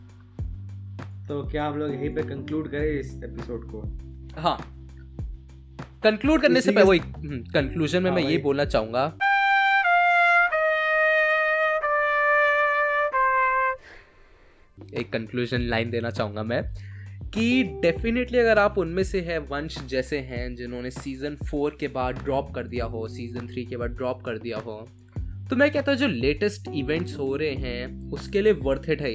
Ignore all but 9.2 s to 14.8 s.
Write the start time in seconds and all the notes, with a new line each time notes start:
9.20 G5
9.83 F5
10.50 D#5
11.81 D5
13.12 C5